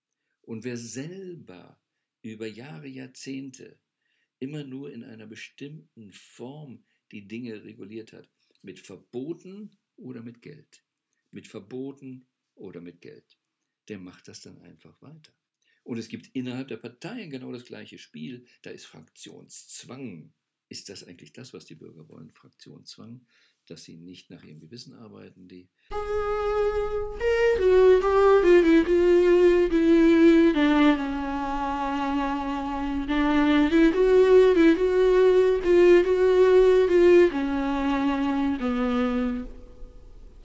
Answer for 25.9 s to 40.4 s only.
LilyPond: \new Staff \with { instrumentName = "viola" } { \time 4/4 \tempo 4 = 142 gis'2. ais'4 | fis'4 g'4 f'8 e'8 f'4~ | f'4 e'2 d'4 | cis'1~ |
cis'4 d'4. e'8 fis'4~ | fis'8 e'8 fis'2 f'4 | fis'2 f'4 cis'4~ | cis'2 b2 | }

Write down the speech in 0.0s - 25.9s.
und wer selber über Jahre, Jahrzehnte immer nur in einer bestimmten Form die Dinge reguliert hat, mit Verboten oder mit Geld, mit Verboten oder mit Geld, der macht das dann einfach weiter. Und es gibt innerhalb der Parteien genau das gleiche Spiel. Da ist Fraktionszwang. Ist das eigentlich das, was die Bürger wollen? Fraktionszwang, dass sie nicht nach ihrem Gewissen arbeiten, die